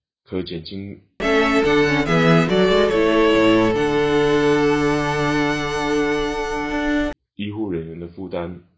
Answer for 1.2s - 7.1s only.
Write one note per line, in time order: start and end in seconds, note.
1.20 1.62 A3
1.20 1.63 C#4
1.20 2.05 A4
1.20 1.63 E5
1.64 2.06 D3
1.64 1.85 D4
1.64 2.05 F#5
1.87 2.05 C#4
2.05 2.48 E3
2.05 2.47 B3
2.05 2.48 G#4
2.05 2.48 E5
2.48 2.69 F#3
2.48 2.90 F#4
2.48 7.13 A4
2.48 2.88 D5
2.69 2.90 G#3
2.88 3.33 A3
2.88 3.73 E4
2.88 3.73 C#5
3.35 3.75 A2
3.73 6.70 D3
3.73 7.11 D4
3.73 7.13 F#5
6.70 7.12 D4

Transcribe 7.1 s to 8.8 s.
医护人员的负担，